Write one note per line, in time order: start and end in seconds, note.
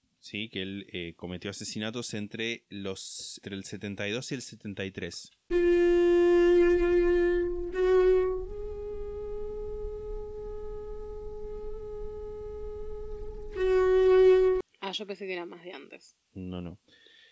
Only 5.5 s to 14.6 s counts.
5.50 7.70 F4
7.73 8.44 F#4
8.44 13.56 G#4
13.56 14.61 F#4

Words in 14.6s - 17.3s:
Ah, yo pensé que era más de antes. No, no.